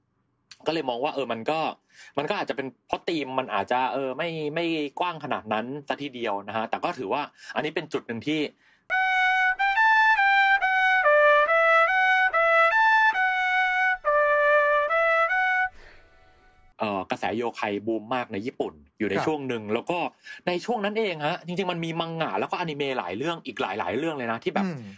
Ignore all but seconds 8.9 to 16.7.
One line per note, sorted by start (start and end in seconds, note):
8.90 9.54 F#5
9.58 9.75 G5
9.75 10.16 A5
10.16 10.59 G5
10.61 11.03 F#5
11.04 11.46 D5
11.46 11.87 E5
11.87 12.30 F#5
12.32 12.70 E5
12.70 13.13 A5
13.13 13.98 F#5
14.04 14.88 D5
14.88 15.28 E5
15.28 15.71 F#5